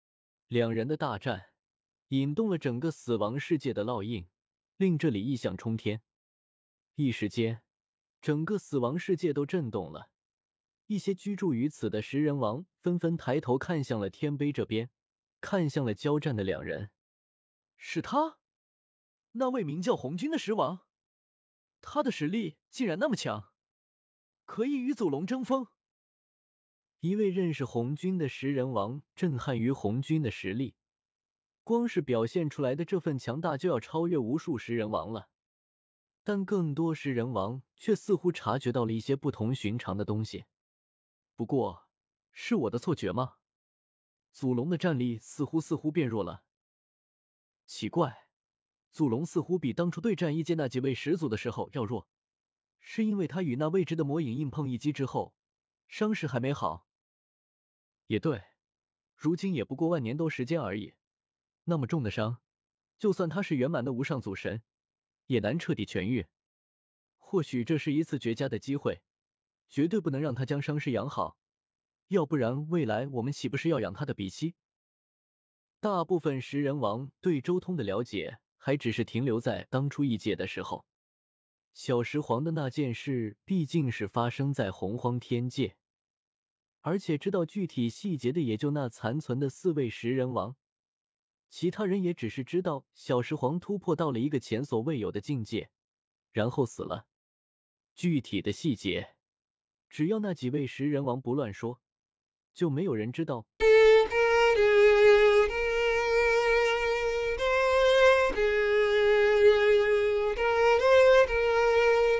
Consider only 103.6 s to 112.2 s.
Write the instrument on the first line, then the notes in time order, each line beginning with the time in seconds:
violin
103.60 A4
104.10 A#4
104.55 G#4
105.48 A#4
107.38 C5
108.35 G#4
110.36 A#4
110.79 C5
111.27 A#4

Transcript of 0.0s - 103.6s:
两人的大战引动了整个死亡世界的烙印，令这里异象冲天。一时间，整个死亡世界都震动了。一些居住于此的食人王纷纷抬头看向了天碑这边，看向了交战的两人。是他，那位名叫红军的食王，他的实力竟然那么强，可以与祖龙争锋。一位认识红军的食人王震撼于红军的实力，光是表现出来的这份强大就要超越无数食人王了。但更多食人王却似乎察觉到了一些不同寻常的东西。不过，是我的错觉吗？祖龙的战力似乎似乎变弱了。奇怪，祖龙似乎比当初对战异界那几位始祖的时候要弱，是因为他与那未知的魔影硬碰一击之后，伤势还没好。也对，如今也不过万年多时间而已，那么重的伤，就算他是圆满的无上祖神，也难彻底痊愈。或许这是一次绝佳的机会，绝对不能让他将伤势养好，要不然未来我们岂不是要养他的鼻息？大部分食人王对周通的了解，还只是停留在当初异界的时候。小石皇的那件事，毕竟是发生在洪荒天界。而且知道具体细节的也就那残存的四位食人王，其他人也只是知道小石皇突破到了一个前所未有的境界，然后死了。具体的细节，只要那几位食人王不乱说，就没有人知道。